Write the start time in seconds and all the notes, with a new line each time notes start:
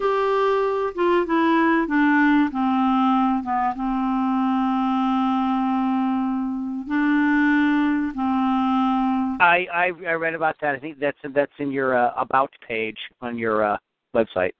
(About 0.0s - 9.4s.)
0.00 G4
0.95 F4
1.26 E4
1.87 D4
2.51 C4
3.43 B3
3.75 C4
6.87 D4
8.14 C4